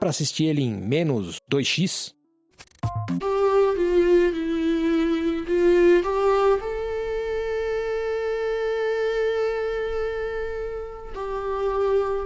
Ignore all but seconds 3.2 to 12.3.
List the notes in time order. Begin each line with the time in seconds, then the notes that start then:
3.20 G4
3.76 F4
4.32 E4
5.47 F4
6.03 G4
6.60 A4
11.14 G4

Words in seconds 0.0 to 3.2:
para assistir ele em menos 2x?